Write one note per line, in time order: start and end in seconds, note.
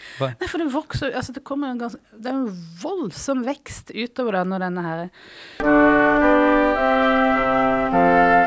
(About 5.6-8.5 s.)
5.60 6.17 D3
5.60 6.76 D4
5.60 6.19 F#4
5.60 6.75 D5
6.19 6.75 B3
6.19 7.91 G4
6.75 7.33 C4
6.75 8.46 C4
6.75 7.89 E5
7.33 7.90 C3
7.91 8.46 F3
7.91 8.46 A4
7.91 8.46 F5